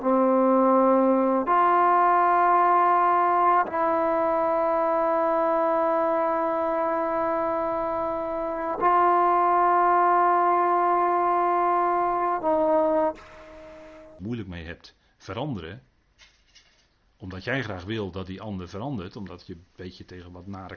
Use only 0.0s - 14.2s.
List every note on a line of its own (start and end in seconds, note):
0.00 1.46 C4
1.46 3.66 F4
3.66 8.78 E4
8.80 12.41 F4
12.41 13.14 D#4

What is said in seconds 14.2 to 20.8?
moeilijk mee hebt veranderen. Omdat jij graag wil dat die ander verandert, omdat je een beetje tegen wat nare